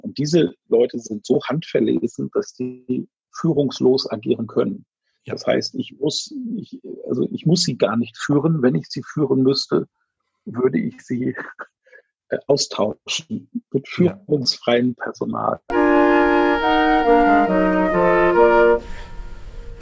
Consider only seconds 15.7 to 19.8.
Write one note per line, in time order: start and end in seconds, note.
15.70 16.60 D4
15.70 16.58 F4
15.70 17.89 A#4
15.70 16.59 G#5
16.58 17.02 D#4
16.58 17.03 D#4
16.58 17.03 F#5
17.03 17.26 A#3
17.03 17.46 D4
17.03 17.47 F5
17.26 17.47 G#3
17.46 17.91 F#3
17.46 17.90 D#4
17.46 18.34 D#5
17.90 18.34 F3
17.90 18.78 F4
17.90 18.33 A4
18.33 18.78 A#3
18.33 18.77 A#4
18.33 18.81 D5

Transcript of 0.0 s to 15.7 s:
Und diese Leute sind so handverlesen, dass die führungslos agieren können. Ja. Das heißt, ich muss, ich, also ich muss sie gar nicht führen. Wenn ich sie führen müsste, würde ich sie austauschen mit führungsfreiem Personal.